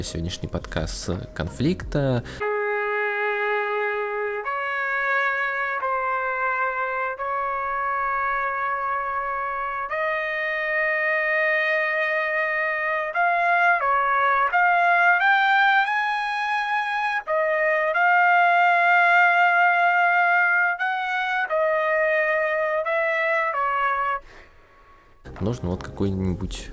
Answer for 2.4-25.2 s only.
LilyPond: \new Staff \with { instrumentName = "trumpet" } { \time 4/4 \tempo 4 = 88 gis'2. cis''4~ | cis''4 c''2 cis''4~ | cis''2. dis''4~ | dis''2.~ dis''8. f''16~ |
f''8. cis''4 f''4 g''4 gis''16~ | gis''4.~ gis''16 dis''4 f''4~ f''16~ | f''2. fis''4 | dis''2 e''4 cis''4 | }